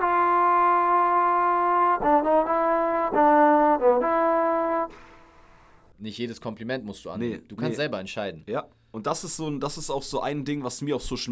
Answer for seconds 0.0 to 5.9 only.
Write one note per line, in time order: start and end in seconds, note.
0.00 2.00 F4
2.02 2.23 D4
2.23 2.45 D#4
2.45 3.12 E4
3.14 3.79 D4
3.79 4.01 B3
4.01 4.89 E4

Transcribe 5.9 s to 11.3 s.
Nicht jedes Kompliment musst du annehmen. Nee, du kannst nee. selber entscheiden. Ja, Und das ist so ein, das ist auch so ein Ding, was mir auf Social